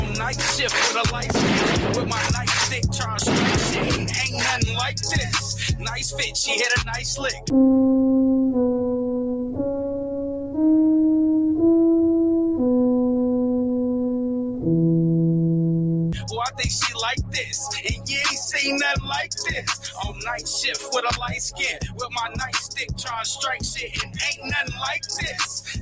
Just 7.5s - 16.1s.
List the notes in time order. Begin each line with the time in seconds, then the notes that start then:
7.50 C4
8.52 B3
9.55 C#4
10.53 D#4
11.58 E4
12.57 B3
14.62 E3